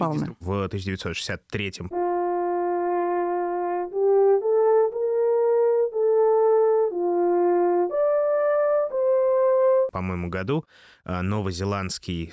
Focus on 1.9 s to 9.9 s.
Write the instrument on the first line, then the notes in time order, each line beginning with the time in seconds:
horn
1.90 F4
3.91 G4
4.40 A4
4.91 A#4
5.92 A4
6.90 F4
7.90 D5
8.90 C5